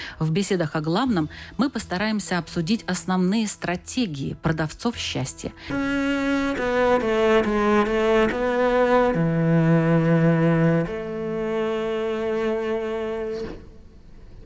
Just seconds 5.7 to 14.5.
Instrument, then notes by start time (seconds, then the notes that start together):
cello
5.70 C#4
6.58 B3
7.01 A3
7.44 G#3
7.86 A3
8.31 B3
9.14 E3
10.87 A3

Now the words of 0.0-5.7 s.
В беседах о главном мы постараемся обсудить основные стратегии продавцов счастья